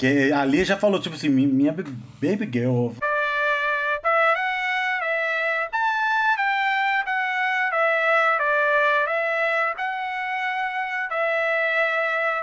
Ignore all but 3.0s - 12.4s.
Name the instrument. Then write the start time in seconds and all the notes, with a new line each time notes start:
trumpet
3.01 D5
4.03 E5
4.35 F#5
5.00 E5
5.72 A5
6.37 G5
7.06 F#5
7.71 E5
8.39 D5
9.06 E5
9.78 F#5
11.09 E5